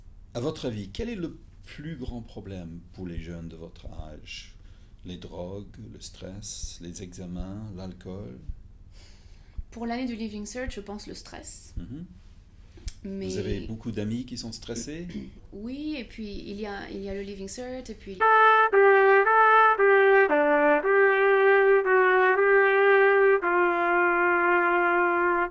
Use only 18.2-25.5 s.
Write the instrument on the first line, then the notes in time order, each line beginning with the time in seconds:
trumpet
18.20 A4
18.72 G4
19.25 A4
19.78 G4
20.29 D4
20.83 G4
21.85 F#4
22.36 G4
23.42 F4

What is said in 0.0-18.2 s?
à votre avis, quel est le plus grand problème pour les jeunes de votre âge? Les drogues, le stress, les examens, l'alcool? Pour l'année du Living Cert, je pense le stress. Mhm. Mais Vous avez beaucoup d'amis qui sont stressés? Oui, et puis il y a il y a le Living Cert et puis il